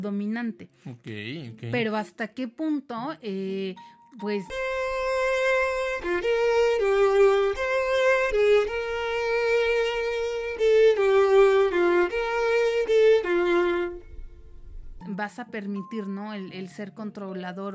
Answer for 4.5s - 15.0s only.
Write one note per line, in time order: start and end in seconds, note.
4.50 6.02 C5
6.03 6.22 F4
6.22 6.79 A#4
6.79 7.55 G4
7.56 8.31 C5
8.31 8.67 G#4
8.67 10.57 A#4
10.58 10.96 A4
10.96 11.71 G4
11.71 12.09 F4
12.10 12.86 A#4
12.87 13.24 A4
13.24 14.00 F4